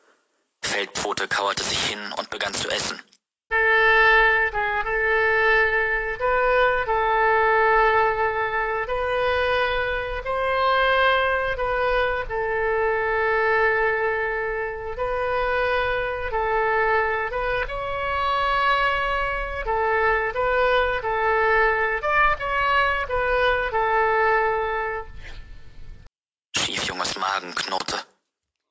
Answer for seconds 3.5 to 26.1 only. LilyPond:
\new Staff \with { instrumentName = "oboe" } { \time 4/4 \tempo 4 = 89 a'4. gis'8 a'2 | b'4 a'2. | b'2 c''2 | b'4 a'2.~ |
a'4 b'2 a'4~ | a'8 b'8 cis''2. | a'4 b'4 a'4. d''8 | cis''4 b'4 a'2 | }